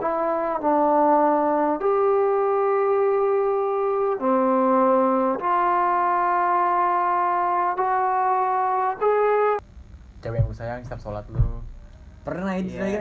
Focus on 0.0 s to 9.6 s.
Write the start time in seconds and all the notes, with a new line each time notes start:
0.00 E4
0.61 D4
1.80 G4
4.19 C4
5.39 F4
7.77 F#4
9.01 G#4